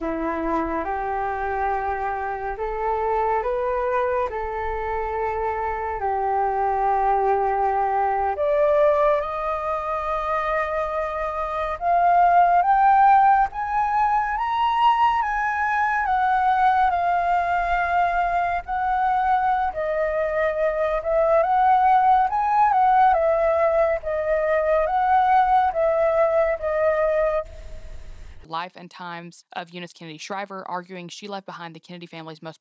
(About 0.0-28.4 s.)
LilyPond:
\new Staff \with { instrumentName = "flute" } { \time 4/4 \tempo 4 = 70 e'4 g'2 a'4 | b'4 a'2 g'4~ | g'4.~ g'16 d''4 dis''4~ dis''16~ | dis''4.~ dis''16 f''4 g''4 gis''16~ |
gis''8. ais''4 gis''4 fis''4 f''16~ | f''4.~ f''16 fis''4~ fis''16 dis''4~ | dis''8 e''8 fis''4 gis''8 fis''8 e''4 | dis''4 fis''4 e''4 dis''4 | }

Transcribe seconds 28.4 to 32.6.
life and times of Eunice Kennedy Shriver, arguing she left behind the Kennedy family's most